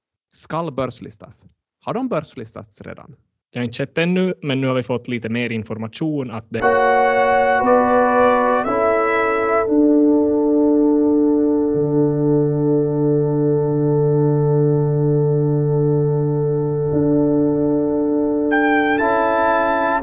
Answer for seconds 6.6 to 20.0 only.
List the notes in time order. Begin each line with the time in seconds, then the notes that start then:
6.60 A#3 F#4 C#5 F#5
7.59 B3 B4 D5
8.63 C#4 E4 A4 E5
9.66 D4 F#5
11.74 D3
16.92 D4
18.50 G5
18.98 C#4 E4 A5